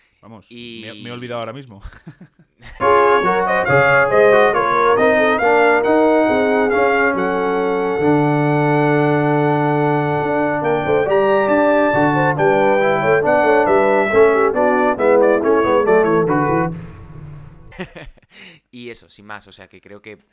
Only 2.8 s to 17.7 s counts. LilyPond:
<<
  \new Staff \with { instrumentName = "trumpet" } { \time 4/4 \tempo 4 = 138 cis''4. dis''8 f''4 dis''4 | cis''4 dis''4 f''4 fis''4~ | fis''4 f''4 fis''2~ | fis''1~ |
fis''2 g''4 ais''4 | a''2 g''2 | fis''4 e''2 d''4 | e''8 d''8 cis''4 d''8 cis''8 b'4 | }
  \new Staff \with { instrumentName = "horn" } { \time 4/4 gis'4 ais'8 c''8 cis''4 c''4 | ais'4. a'8 ais'2 | gis'2 a'2~ | a'1~ |
a'2 ais'8 c''8 d''4~ | d''4. c''8 b'4. cis''8 | d''8 cis''8 b'4 a'8 g'8 fis'4 | e'2 a'2 | }
  \new Staff \with { instrumentName = "trombone" } { \time 4/4 f'4 fis'4 gis'4. fis'8 | f'4 dis'4 d'4 dis'4~ | dis'4 cis'2. | d'1~ |
d'2. g'4~ | g'4 fis'4 d'4 e'4 | d'2 cis'4 d'4 | b4 cis'8 b8 a4 fis'4 | }
  \new Staff \with { instrumentName = "tuba" } { \time 4/4 cis'4 fis4 cis4 gis4 | ais4 c'4 ais4 dis'4 | c'4 cis'4 fis2 | d1~ |
d4 d'4 ais8 a8 g4 | d'4 d4 g4. a8 | b8 a8 g4 a4 b4 | gis4 a8 gis8 fis8 e8 d8 e8 | }
>>